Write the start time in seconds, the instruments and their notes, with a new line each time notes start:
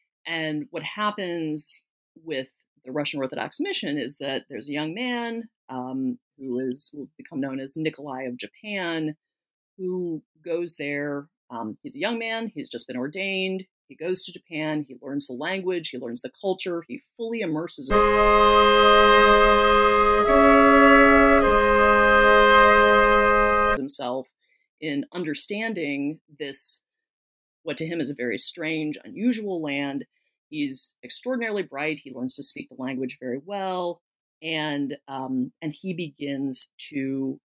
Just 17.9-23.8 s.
17.90 bassoon G#3, clarinet G#4, oboe C5, flute D#5
20.25 bassoon C#4, oboe C#5, flute E5
21.40 bassoon G#3, oboe C5, flute D#5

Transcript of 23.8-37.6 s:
himself in understanding this, what to him is a very strange, unusual land. He's extraordinarily bright. He learns to speak the language very well, and um, and he begins to